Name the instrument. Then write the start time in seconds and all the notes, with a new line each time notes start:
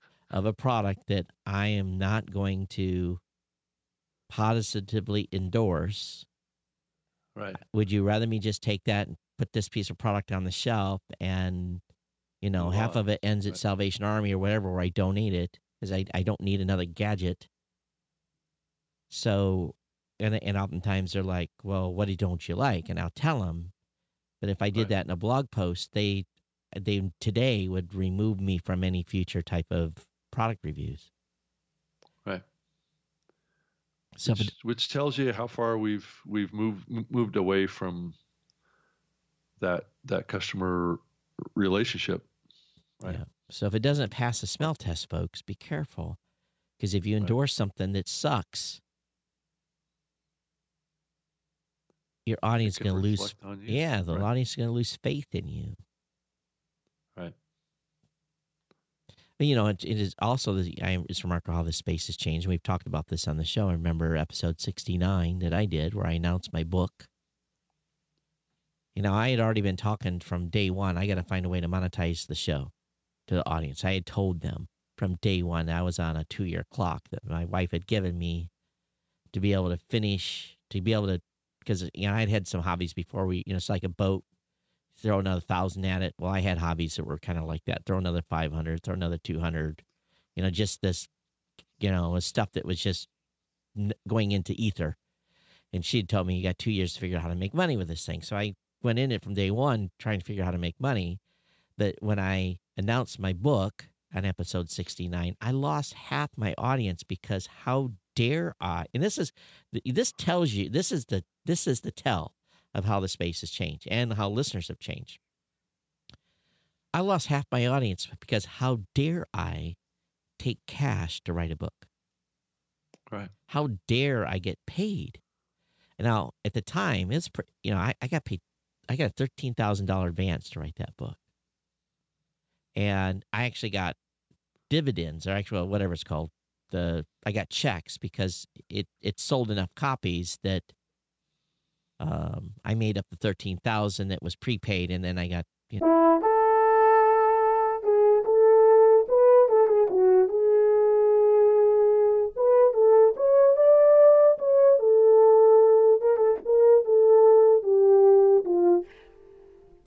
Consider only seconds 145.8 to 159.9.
horn
145.81 E4
146.21 A4
147.83 G#4
148.24 A4
149.08 B4
149.48 A4
149.67 G#4
149.89 F#4
150.28 G#4
152.35 B4
152.73 A4
153.16 C#5
153.56 D5
154.38 C#5
154.79 A4
156.01 A#4
156.16 A4
156.45 A#4
156.84 A4
157.63 G4
158.44 F4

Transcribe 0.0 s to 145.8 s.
of a product that I am not going to positively endorse? Right. Would you rather me just take that and put this piece of product on the shelf and you know half of it ends at salvation army or whatever where i donate it because I, I don't need another gadget so and, and oftentimes they're like well what don't you like and i'll tell them that if i did right. that in a blog post they they today would remove me from any future type of product reviews right so which, which tells you how far we've we've moved moved away from that that customer relationship. Right. Yeah. So if it doesn't pass the smell test, folks, be careful. Because if you endorse right. something that sucks, your audience is going to lose. Yeah, the right. audience is going to lose faith in you. Right. But you know, it, it is also the, I, it's remarkable how the space has changed. We've talked about this on the show. I remember episode sixty nine that I did, where I announced my book you know, I had already been talking from day one. I got to find a way to monetize the show to the audience. I had told them from day one I was on a two year clock that my wife had given me to be able to finish, to be able to, because, you know, I had had some hobbies before we, you know, it's like a boat, throw another thousand at it. Well, I had hobbies that were kind of like that throw another 500, throw another 200, you know, just this, you know, stuff that was just going into ether. And she'd told me you got two years to figure out how to make money with this thing. So I went in it from day one trying to figure out how to make money. But when I announced my book on episode 69, I lost half my audience because how dare I? And this is this tells you this is the this is the tell of how the space has changed and how listeners have changed. I lost half my audience because how dare I take cash to write a book? Right. How dare I get paid? Now at the time, it's you know I, I got paid I got a thirteen thousand dollar advance to write that book, and I actually got dividends or actually whatever it's called. The I got checks because it it sold enough copies that um, I made up the thirteen thousand that was prepaid, and then I got you